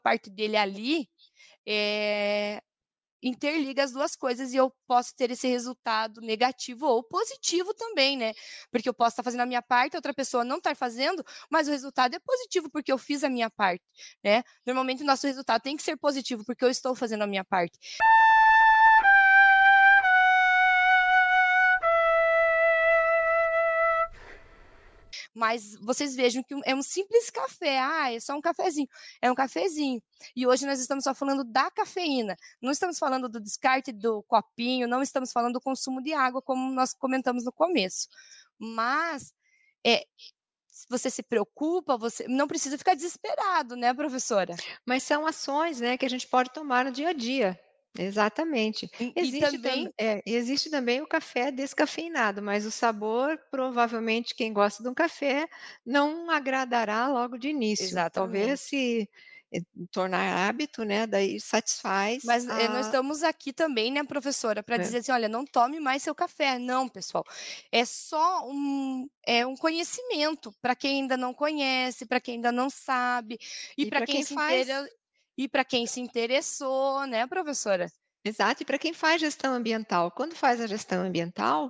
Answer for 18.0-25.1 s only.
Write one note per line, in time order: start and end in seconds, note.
18.00 19.02 A5
19.02 20.02 G5
20.02 21.80 F#5
21.81 24.10 E5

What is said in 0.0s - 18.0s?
parte dele ali, é, interliga as duas coisas e eu posso ter esse resultado negativo ou positivo também, né? Porque eu posso estar fazendo a minha parte, outra pessoa não estar fazendo, mas o resultado é positivo porque eu fiz a minha parte, né? Normalmente o nosso resultado tem que ser positivo porque eu estou fazendo a minha parte.